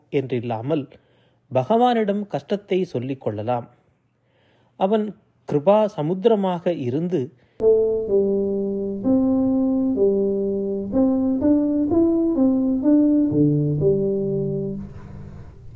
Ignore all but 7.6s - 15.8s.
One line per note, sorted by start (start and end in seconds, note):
7.60 8.08 A3
8.08 9.03 G3
9.03 9.95 C4
9.95 10.90 G3
10.92 11.40 C4
11.41 11.88 D4
11.90 12.34 E4
12.34 12.82 C4
12.83 13.30 D4
13.31 13.78 D3
13.80 14.75 G3